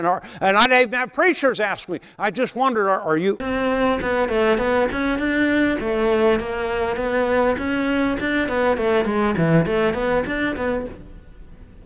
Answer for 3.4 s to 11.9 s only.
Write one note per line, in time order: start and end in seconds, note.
3.40 3.99 C4
4.01 4.28 B3
4.28 4.58 A3
4.58 4.87 B3
4.91 5.18 C#4
5.18 5.78 D4
5.80 6.39 A3
6.39 6.96 A#3
6.96 7.55 B3
7.58 8.17 C#4
8.19 8.48 D4
8.48 8.77 B3
8.77 9.05 A3
9.05 9.35 G#3
9.37 9.65 E3
9.65 9.93 A3
9.93 10.23 B3
10.26 10.56 D4
10.56 10.86 B3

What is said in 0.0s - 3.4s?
Or, and I'd even have preachers ask, asked me, I just wondered, are, are, you,